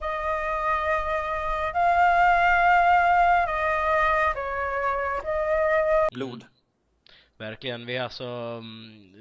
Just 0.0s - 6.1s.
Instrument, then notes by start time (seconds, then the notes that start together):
flute
0.00 D#5
1.73 F5
3.46 D#5
4.34 C#5
5.23 D#5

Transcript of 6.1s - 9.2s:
blod. Mm. Verkligen. Vi är alltså... mm,